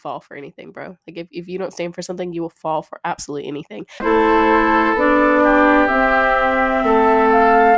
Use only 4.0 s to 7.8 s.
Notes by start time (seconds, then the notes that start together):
4.00 A3 E4 A4 C5
4.94 B3 D4 D5
5.43 G4
5.87 C4 E5
6.83 A3 A4
7.31 F5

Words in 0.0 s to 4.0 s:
fall for anything, bro. Like if if you don't stand for something, you will fall for absolutely anything.